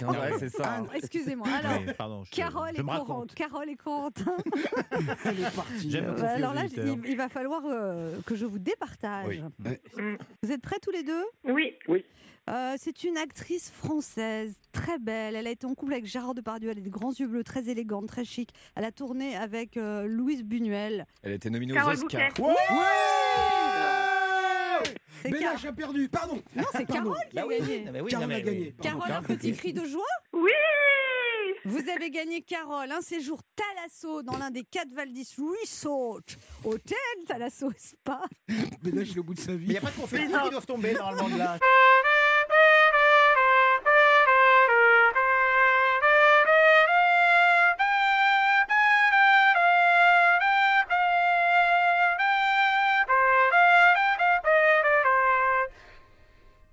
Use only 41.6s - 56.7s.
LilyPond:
\new Staff \with { instrumentName = "trumpet" } { \time 4/4 \tempo 4 = 136 c''4 d''4 dis''4 d''4 | c''4 d''4 c''4 ais'4 | c''2 d''4 dis''4 | f''2 g''2 |
gis''4 g''4 f''2 | g''4 f''2. | g''2 c''4 f''4 | g''8 f''8 dis''4 d''8 c''4. | }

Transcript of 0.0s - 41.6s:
Ouais, c'est ça. Oh, Excusez-moi. Alors, Mais, pardon, je, Carole, je et me Corentin, raconte. Carole et Corentin. Elle est partie. J'aime Euh, confier alors là, il, il va falloir euh, que je vous départage. Oui. Mm. Vous êtes prêts tous les deux? Oui. Euh, C'est une actrice française, très belle. Elle a été en couple avec Gérard Depardieu. Elle a des grands yeux bleus, très élégante, très chic. Elle a tourné avec euh, Louise Buñuel. Elle était nominée aux Carole Oscars. Bouquet. Bénache Car- a perdu, pardon. Non, c'est Pardon. Carole qui Bah a oui, gagné. non, mais oui, Carole non, a gagné. oui. Pardon, Carole, un Carole. petit cri de joie Oui Vous avez gagné, Carole, un séjour Thalasso dans l'un des quatre Valdis Resort. Hôtel Thalasso Spa. Bénache, il est au bout de sa Mais il vie. n'y a pas de confettis qui doivent tomber normalement de là.